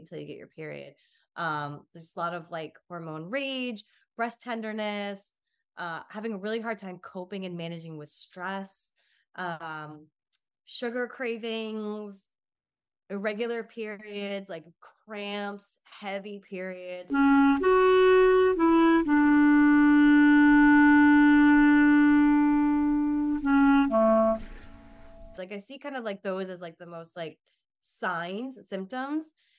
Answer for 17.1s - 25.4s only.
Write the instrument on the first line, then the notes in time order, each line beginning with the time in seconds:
clarinet
17.10 C#4
17.60 F#4
18.55 E4
19.04 D4
23.41 C#4
23.88 A3